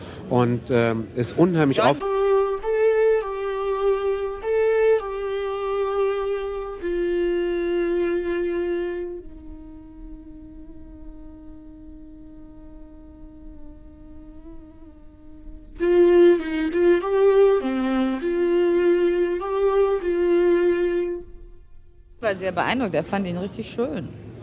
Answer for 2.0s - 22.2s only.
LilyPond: \new Staff \with { instrumentName = "viola" } { \time 4/4 \tempo 4 = 100 g'4 a'4 g'2 | a'4 g'2. | f'1 | dis'1~ |
dis'1~ | dis'2. f'4 | dis'8 f'8 g'4 c'4 f'4~ | f'4 g'4 f'2 | }